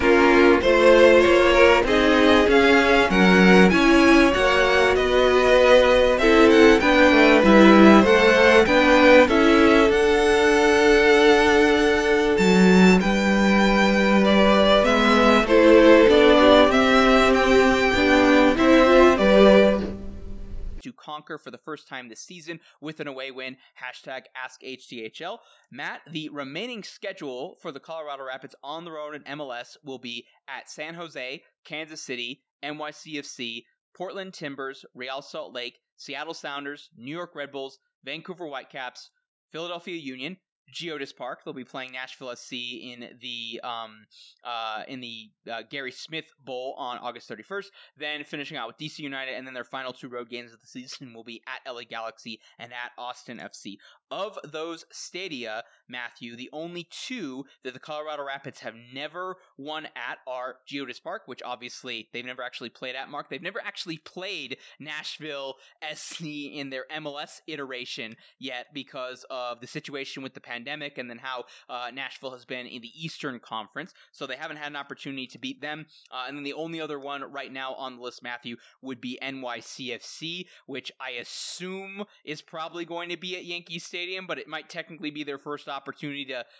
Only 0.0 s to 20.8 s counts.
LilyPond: <<
  \new Staff \with { instrumentName = "violin" } { \time 4/4 \tempo 4 = 97 ais'4 c''4 cis''4 dis''4 | f''4 fis''4 gis''4 fis''4 | dis''2 e''8 fis''8 g''4 | e''4 fis''4 g''4 e''4 |
fis''1 | a''4 g''2 d''4 | e''4 c''4 d''4 e''4 | g''2 e''4 d''4 | }
  \new Staff \with { instrumentName = "violin" } { \time 4/4 f'4 c''4. ais'8 gis'4~ | gis'4 ais'4 cis''2 | b'2 a'4 b'4~ | b'4 c''4 b'4 a'4~ |
a'1~ | a'4 b'2.~ | b'4 a'4. g'4.~ | g'2 c''4 b'4 | }
  \new Staff \with { instrumentName = "viola" } { \time 4/4 cis'4 f'2 dis'4 | cis'2 e'4 fis'4~ | fis'2 e'4 d'4 | e'4 a'4 d'4 e'4 |
d'1~ | d'1 | b4 e'4 d'4 c'4~ | c'4 d'4 e'8 f'8 g'4 | }
  \new Staff \with { instrumentName = "cello" } { \time 4/4 ais4 a4 ais4 c'4 | cis'4 fis4 cis'4 ais4 | b2 c'4 b8 a8 | g4 a4 b4 cis'4 |
d'1 | fis4 g2. | gis4 a4 b4 c'4~ | c'4 b4 c'4 g4 | }
>>